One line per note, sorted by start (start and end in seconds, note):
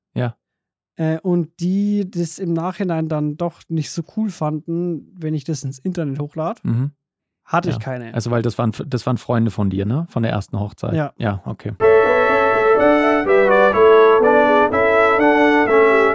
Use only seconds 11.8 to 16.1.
11.80 12.03 A3
11.80 13.24 A4
11.80 12.74 C#5
11.80 12.79 E5
12.04 12.28 B3
12.28 12.52 C#4
12.52 12.76 A3
12.74 13.24 D4
12.74 12.99 D5
12.74 13.27 F#5
13.00 13.24 E5
13.24 13.73 G3
13.24 13.46 G4
13.24 13.74 B4
13.24 13.50 E5
13.46 13.70 F#4
13.46 13.73 D5
13.72 14.19 A3
13.72 14.21 E4
13.72 14.46 A4
13.72 14.21 C#5
14.19 14.67 B3
14.19 14.71 D4
14.19 14.71 D5
14.46 14.68 G#4
14.68 15.16 C#4
14.68 15.19 E4
14.68 15.89 A4
14.68 15.19 E5
15.16 15.65 D4
15.16 15.68 D4
15.16 15.66 F#5
15.66 16.14 A3
15.66 16.14 C#4
15.66 16.14 E5
15.89 16.13 G4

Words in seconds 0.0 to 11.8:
Ja. Äh, und die das im Nachhinein dann doch nicht so cool fanden, wenn ich das ins Internet hochlade, Mhm. hatte Ja. ich keine. Also, weil das waren, das waren Freunde von dir, ne? Von der ersten Hochzeit. Ja. Ja, okay.